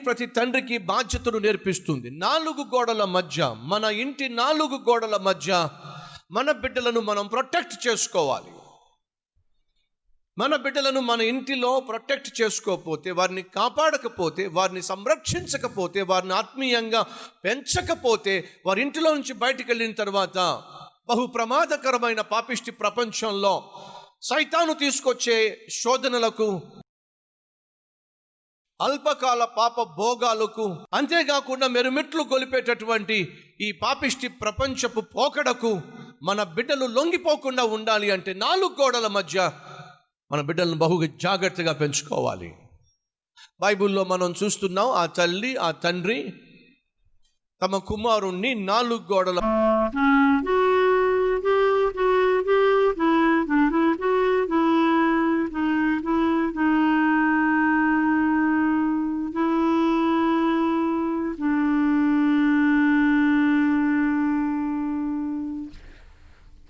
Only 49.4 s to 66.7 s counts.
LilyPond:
\new Staff \with { instrumentName = "clarinet" } { \time 4/4 \tempo 4 = 118 a4 cis'4 fis'2 | g'4 fis'4 g'4 e'4 | d'8 e'8 fis'4 e'2 | dis'4 e'4 dis'2~ |
dis'2.~ dis'8 e'8~ | e'2.~ e'8 d'8~ | d'1~ | d'1 | }